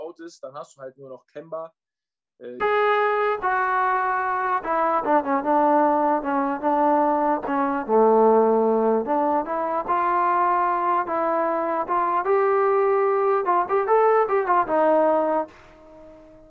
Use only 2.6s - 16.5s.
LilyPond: \new Staff \with { instrumentName = "trombone" } { \time 4/4 \tempo 4 = 149 gis'2 fis'2~ | fis'4 e'4 d'8 cis'8 d'4~ | d'4 cis'4 d'2 | cis'4 a2. |
d'4 e'4 f'2~ | f'4 e'2 f'4 | g'2. f'8 g'8 | a'4 g'8 f'8 dis'2 | }